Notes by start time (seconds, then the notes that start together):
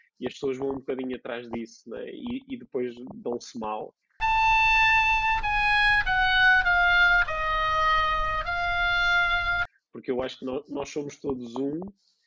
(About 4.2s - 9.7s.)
4.20 A5
5.43 G#5
6.05 F#5
6.64 F5
7.27 D#5
8.45 F5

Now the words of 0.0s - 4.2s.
e as pessoas vão um bocadinho atrás disso né? e, e depois dão-se mal,